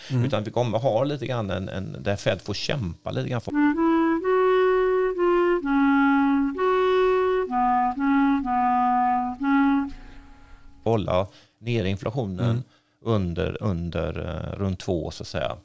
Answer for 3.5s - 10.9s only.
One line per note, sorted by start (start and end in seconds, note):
3.50 3.73 D4
3.73 4.20 E4
4.20 5.14 F#4
5.14 5.60 F4
5.60 6.54 C#4
6.54 7.47 F#4
7.47 7.93 B3
7.95 8.41 C#4
8.41 9.35 B3
9.39 9.86 C#4